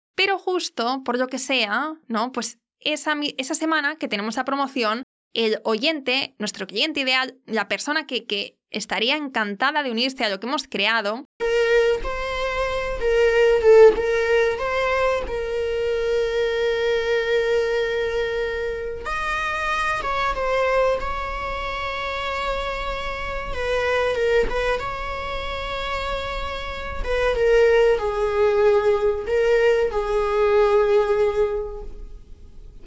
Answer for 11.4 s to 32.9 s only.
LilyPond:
\new Staff \with { instrumentName = "viola" } { \time 4/4 \tempo 4 = 94 ais'4 c''4. ais'4 a'8 | ais'4 c''4 ais'2~ | ais'1 | dis''4. cis''8 c''4 cis''4~ |
cis''2. b'4 | ais'8 b'8 cis''2.~ | cis''8 b'8 ais'4 gis'2 | ais'4 gis'2. | }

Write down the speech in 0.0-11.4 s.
pero justo por lo que sea, ¿no? Pues esa, esa semana que tenemos la promoción, el oyente, nuestro cliente ideal, la persona que, que estaría encantada de unirse a lo que hemos creado